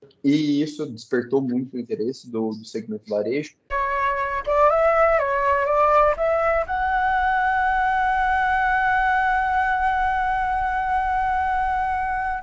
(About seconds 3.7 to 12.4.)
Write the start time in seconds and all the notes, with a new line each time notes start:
3.70 C#5
4.46 D5
4.70 E5
5.18 C#5
5.65 D5
6.16 E5
6.66 F#5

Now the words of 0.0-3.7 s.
E isso despertou muito o interesse do, do segmento varejo.